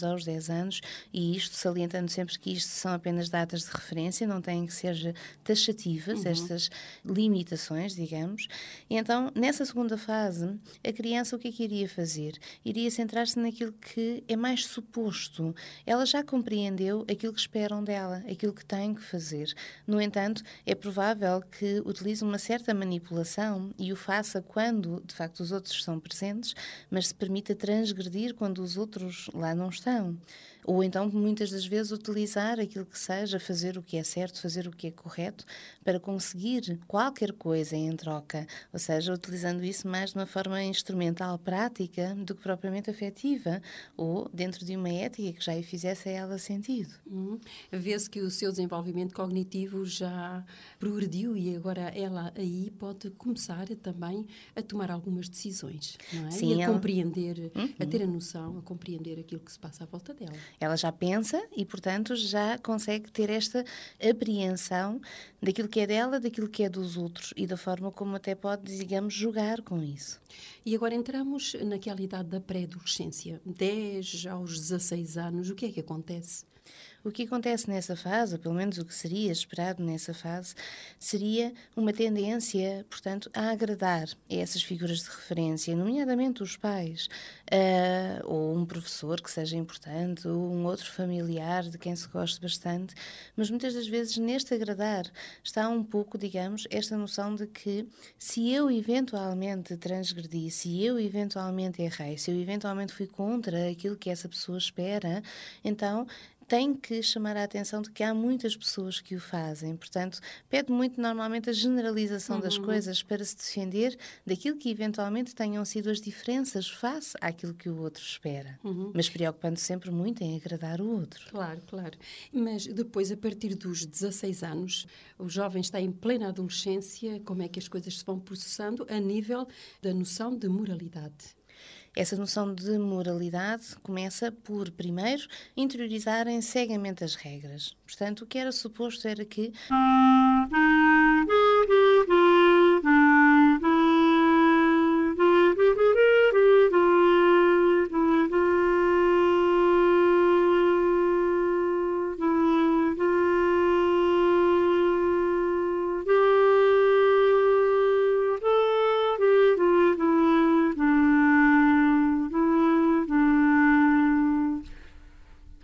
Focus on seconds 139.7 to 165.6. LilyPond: \new Staff \with { instrumentName = "clarinet" } { \time 4/4 \tempo 4 = 77 c'4 dis'4 gis'8 g'8 f'4 | d'4 e'2 f'8 g'16 gis'16 | ais'8 g'8 f'4. e'8 f'4~ | f'1 |
e'4 f'2.~ | f'4 g'2. | a'4 g'8 f'8 e'4 d'4~ | d'4 e'4 d'2 | }